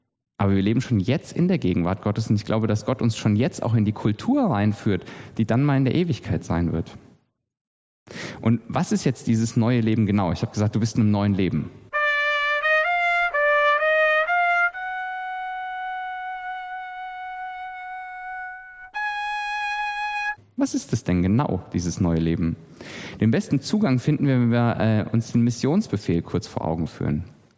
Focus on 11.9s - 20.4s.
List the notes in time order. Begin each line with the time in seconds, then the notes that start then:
11.93 D5
12.62 D#5
12.84 F5
13.33 D5
13.78 D#5
14.26 F5
14.72 F#5
18.93 G#5